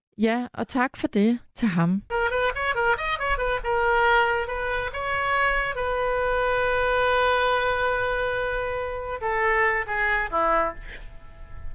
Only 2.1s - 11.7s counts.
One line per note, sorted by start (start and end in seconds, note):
2.10 2.30 A#4
2.30 2.52 B4
2.55 2.75 C#5
2.75 2.96 A#4
2.97 3.19 D#5
3.19 3.38 C#5
3.38 3.59 B4
3.63 4.47 A#4
4.47 4.90 B4
4.92 5.75 C#5
5.75 9.20 B4
9.21 9.85 A4
9.86 10.30 G#4
10.31 10.74 E4